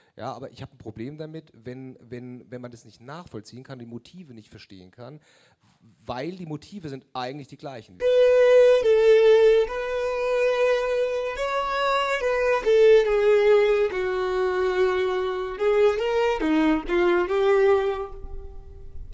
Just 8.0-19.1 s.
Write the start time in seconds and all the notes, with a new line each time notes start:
8.00 B4
8.82 A4
9.67 B4
11.36 C#5
12.20 B4
12.64 A4
13.05 G#4
13.91 F#4
15.57 G#4
15.98 A#4
16.40 D#4
16.87 F4
17.27 G4